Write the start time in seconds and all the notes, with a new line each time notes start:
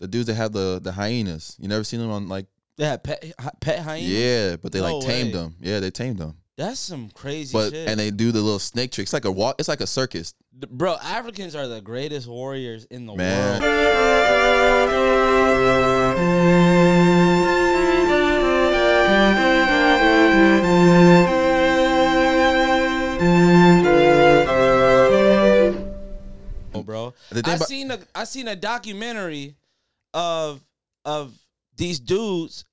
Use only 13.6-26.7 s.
13.60 D4 A4 D5 F5
13.93 C4
14.25 B3 G4
14.86 C4 C5 E5
15.53 C3
16.15 F3 F4 A5
17.43 F4
17.73 E4
18.07 D4 D5
18.41 C4
18.72 A#3 G5
19.07 G3
19.36 C4 E4 C5
19.67 A#3 D4
19.99 A3 E4
20.32 G3
20.62 F3 F4 A5
21.25 C4 E4 G5
23.19 F3 F4 A5
23.82 D3 B4 F5
24.44 C3 G4 C5 E5
25.08 G3 D5
25.40 B4
25.58 F4